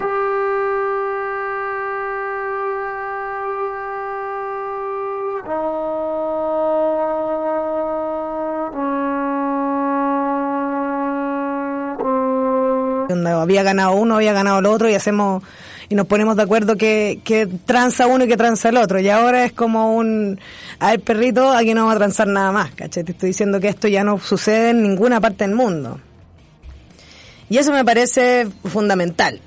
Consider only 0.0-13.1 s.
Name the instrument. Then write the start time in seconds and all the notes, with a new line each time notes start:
trombone
0.00 G4
5.45 D#4
8.72 C#4
12.00 C4